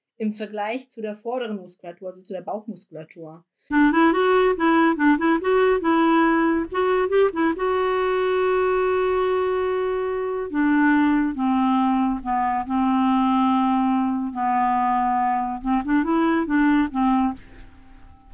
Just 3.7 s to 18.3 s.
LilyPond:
\new Staff \with { instrumentName = "clarinet" } { \time 4/4 \tempo 4 = 141 d'8 e'8 fis'4 e'4 d'8 e'8 | fis'4 e'2 fis'4 | g'8 e'8 fis'2.~ | fis'1 |
d'2 c'2 | b4 c'2.~ | c'4 b2. | c'8 d'8 e'4 d'4 c'4 | }